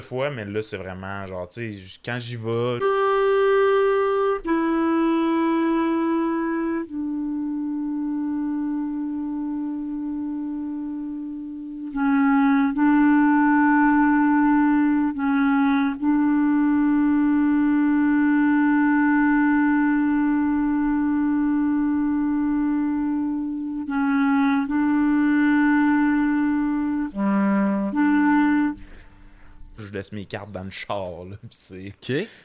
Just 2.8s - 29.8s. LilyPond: \new Staff \with { instrumentName = "clarinet" } { \time 4/4 \tempo 4 = 74 g'2 e'2~ | e'4 d'2.~ | d'2.~ d'16 cis'8.~ | cis'16 d'2. cis'8.~ |
cis'16 d'2.~ d'8.~ | d'1~ | d'2 cis'4 d'4~ | d'2 g4 d'4 | }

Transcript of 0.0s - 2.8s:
fois, mais là c'est vraiment genre tu sais, quand j'y vais,